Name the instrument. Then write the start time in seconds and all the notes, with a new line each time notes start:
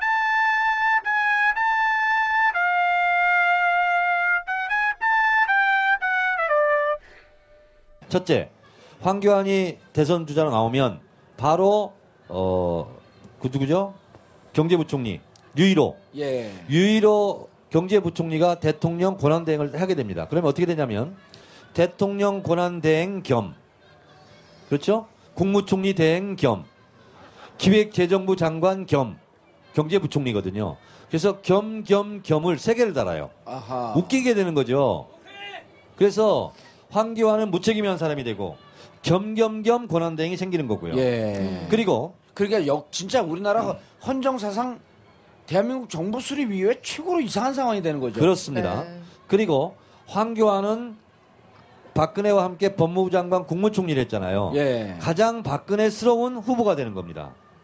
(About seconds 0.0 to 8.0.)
trumpet
0.00 A5
1.04 G#5
1.55 A5
2.53 F5
4.46 F#5
4.68 G#5
5.00 A5
5.47 G5
6.00 F#5
6.37 E5
6.48 D5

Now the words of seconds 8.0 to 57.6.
첫째 황교안이 대선 주자로 나오면 바로 어 그 누구죠? 경제부총리 류일호 예. 유일호 경제부총리가 대통령 권한대행을 하게 됩니다. 그러면 어떻게 되냐면 대통령 권한대행 겸 그렇죠? 국무총리 대행 겸 기획재정부 장관 겸 경제부총리거든요. 그래서 겸 겸 겸을 세 개를 달아요. 아하. 웃기게 되는 거죠. 그래서 황교안은 무책임한 사람이 되고 겸겸겸 권한대행이 생기는 거고요. 예. 그리고 그러니까 역 진짜 우리나라 헌정사상 대한민국 정부 수립 이후에 최고로 이상한 상황이 되는 거죠. 그렇습니다. 네. 그리고 황교안은 박근혜와 함께 법무부 장관 국무총리를 했잖아요. 예. 가장 박근혜스러운 후보가 되는 겁니다.